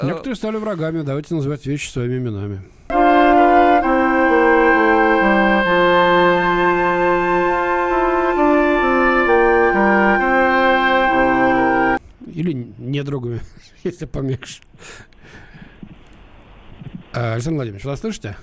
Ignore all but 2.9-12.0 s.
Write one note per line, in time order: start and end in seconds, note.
2.90 3.83 D4
2.90 3.79 F4
2.90 3.35 C5
2.90 3.81 F5
3.36 3.81 B4
3.79 4.28 C4
3.79 5.61 E4
3.79 8.36 C5
3.79 5.63 G5
4.28 4.73 A#3
4.74 5.19 A3
5.20 5.64 G3
5.64 7.44 F3
5.64 11.06 F4
5.64 9.26 A5
7.44 7.89 F4
7.89 8.35 E4
8.35 8.80 D4
8.35 9.73 D5
8.80 9.26 C4
9.26 9.71 A#3
9.26 11.97 G5
9.72 10.18 G3
9.72 10.19 A#4
10.18 11.09 C4
10.18 11.55 C5
11.06 11.97 C3
11.06 11.97 E4
11.56 11.97 A#4